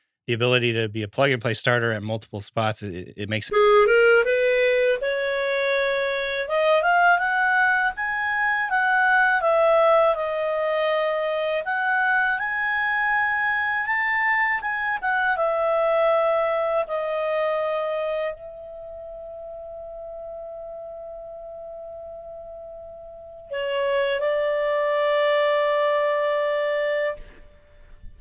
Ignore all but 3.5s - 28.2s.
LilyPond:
\new Staff \with { instrumentName = "clarinet" } { \time 4/4 \tempo 4 = 81 gis'8 ais'8 b'4 cis''2 | dis''8 f''8 fis''4 gis''4 fis''4 | e''4 dis''2 fis''4 | gis''2 a''4 gis''8 fis''8 |
e''2 dis''2 | e''1~ | e''2. cis''4 | d''1 | }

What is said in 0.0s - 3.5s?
the ability to be a plug and play starter at multiple spots, it, it makes